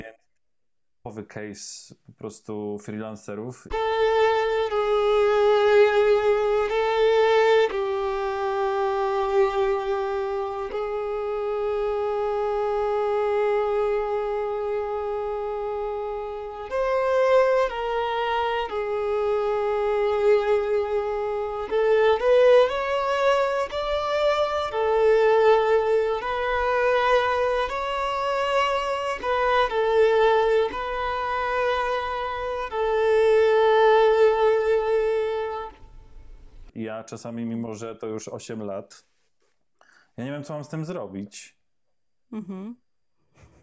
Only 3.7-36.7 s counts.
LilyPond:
\new Staff \with { instrumentName = "violin" } { \time 4/4 \tempo 4 = 60 a'4 gis'2 a'4 | g'2. gis'4~ | gis'1~ | gis'4 c''4 ais'4 gis'4~ |
gis'2 a'8 b'8 cis''4 | d''4 a'4. b'4. | cis''4. b'8 a'4 b'4~ | b'4 a'2. | }